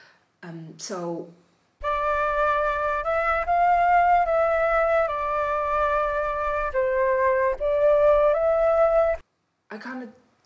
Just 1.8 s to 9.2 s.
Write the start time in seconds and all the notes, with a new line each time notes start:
1.82 D5
3.04 E5
3.46 F5
4.25 E5
5.07 D5
6.73 C5
7.59 D5
8.33 E5